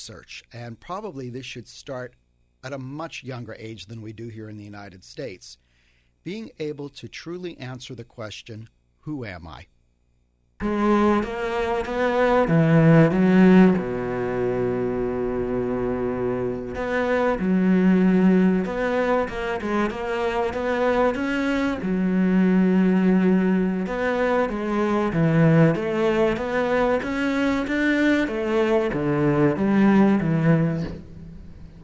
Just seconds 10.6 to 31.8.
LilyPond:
\new Staff \with { instrumentName = "cello" } { \time 4/4 \tempo 4 = 95 gis4 ais4 b4 e4 | fis4 b,2.~ | b,4.~ b,16 b4 fis4~ fis16~ | fis8. b4 ais8 gis8 ais4 b16~ |
b8. cis'4 fis2~ fis16~ | fis4 b4 gis4 e4 | a4 b4 cis'4 d'4 | a4 d4 g4 e4 | }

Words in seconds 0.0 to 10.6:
search, and probably this should start at a much younger age than we do here in the United States, being able to truly answer the question, Who am I?